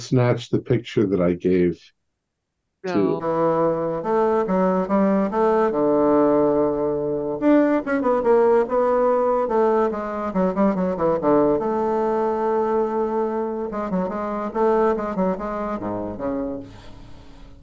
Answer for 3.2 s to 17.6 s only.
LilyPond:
\new Staff \with { instrumentName = "bassoon" } { \time 4/4 \tempo 4 = 143 e2 a4 fis4 | g4 a4 d2~ | d2 d'4 cis'8 b8 | ais4 b2 a4 |
gis4 fis8 g8 fis8 e8 d4 | a1~ | a4 gis8 fis8 gis4 a4 | gis8 fis8 gis4 gis,4 cis4 | }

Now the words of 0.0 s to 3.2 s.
snatch the picture that I gave to